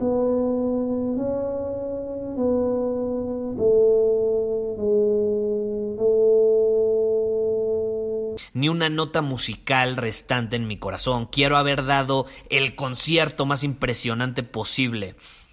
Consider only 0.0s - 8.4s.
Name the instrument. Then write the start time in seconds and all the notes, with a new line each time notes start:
tuba
0.00 B3
1.16 C#4
2.36 B3
3.58 A3
4.77 G#3
5.97 A3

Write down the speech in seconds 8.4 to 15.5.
ni una nota musical restante en mi corazón. Quiero haber dado el concierto más impresionante posible